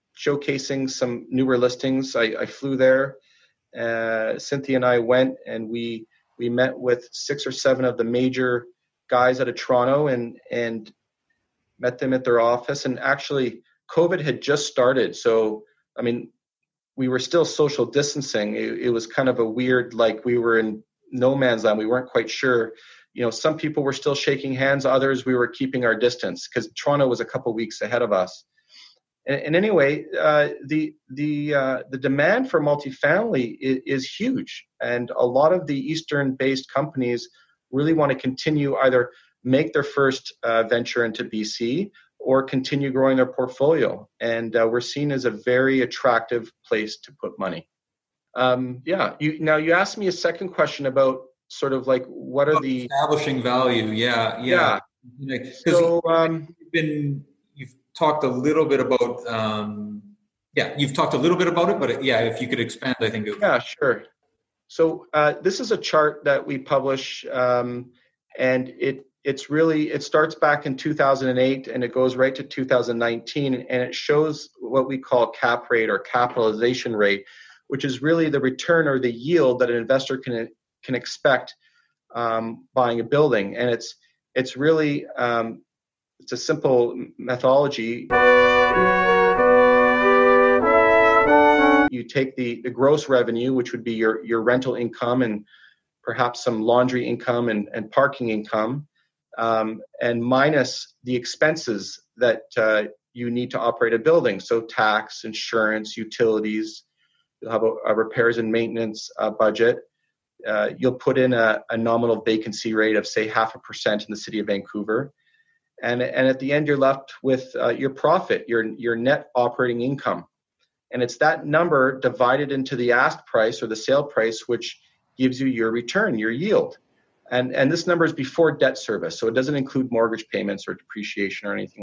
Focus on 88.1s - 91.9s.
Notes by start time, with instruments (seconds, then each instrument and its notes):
88.10 tuba B3, trombone F#4, horn B4, trumpet D5
88.73 tuba F#3, trumpet C#5
89.04 horn A#4
89.34 tuba B3, horn B4, trumpet D5
90.00 trombone G4
90.59 tuba C#4, trombone E4, horn A4, trumpet E5
91.25 tuba D4, trombone D4, trumpet F#5
91.56 trombone C#4